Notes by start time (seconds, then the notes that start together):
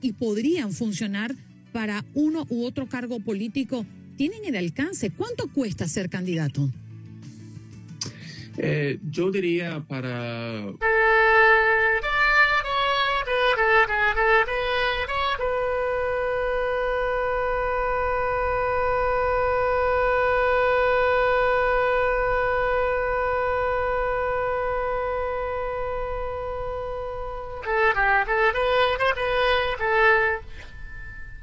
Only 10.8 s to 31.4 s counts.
10.81 A4
12.02 D5
12.63 C#5
13.26 B4
13.56 A4
13.87 G#4
14.15 A4
14.47 B4
15.07 C#5
15.38 B4
27.65 A4
27.94 G4
28.27 A4
28.53 B4
28.98 C5
29.15 B4
29.79 A4